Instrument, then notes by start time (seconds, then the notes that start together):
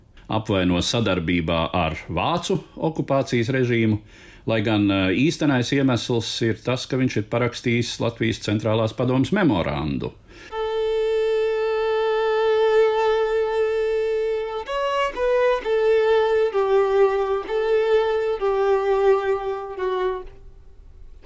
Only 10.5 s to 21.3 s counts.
violin
10.50 A4
14.66 C#5
15.15 B4
15.64 A4
16.52 G4
17.47 A4
18.39 G4
19.76 F#4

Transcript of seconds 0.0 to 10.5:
apvaino sadarbībā ar Vācu okupācijas režīmu, lai gan e, īstenais iemesls ir tas, ka viņš ir parakstījis Latvijas centrālās padomas memorandu.